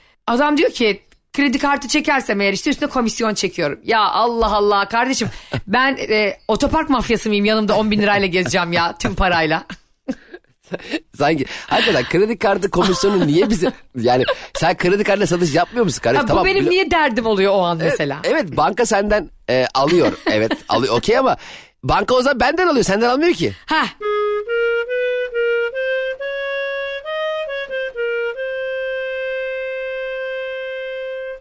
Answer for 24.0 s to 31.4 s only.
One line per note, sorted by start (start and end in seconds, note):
24.00 24.44 G#4
24.46 24.87 A#4
24.87 25.30 B4
25.31 25.72 A#4
25.72 26.16 C5
26.19 27.04 C#5
27.04 27.47 D#5
27.47 27.69 C#5
27.69 27.91 C5
27.94 28.34 A#4
28.34 31.39 C5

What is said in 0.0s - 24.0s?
Adam diyor ki kredi kartı çekersem eğer işte üstüne komisyon çekiyorum. Ya Allah Allah kardeşim ben e, otopark mafyası mıyım yanımda 10 bin lirayla gezeceğim ya tüm parayla. Sanki hakikaten kredi kartı komisyonu niye bize yani sen kredi kartıyla satış yapmıyor musun kardeşim? Ha, bu benim bilo- niye derdim oluyor o an mesela. Evet banka senden e, alıyor. Evet alıyor okey ama banka o zaman benden alıyor senden almıyor ki. Heh.